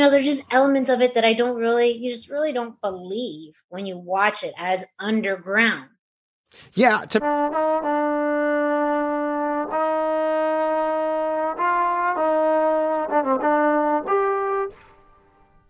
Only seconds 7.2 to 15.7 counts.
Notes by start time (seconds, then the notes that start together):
7.20 D4
7.51 D#4
7.82 D4
9.71 D#4
11.57 F4
12.16 D#4
13.10 D4
13.24 C4
13.41 D4
14.07 G4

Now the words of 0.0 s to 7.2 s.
know, there's just elements of it that I don't really, you just really don't believe when you watch it as underground. Yeah, to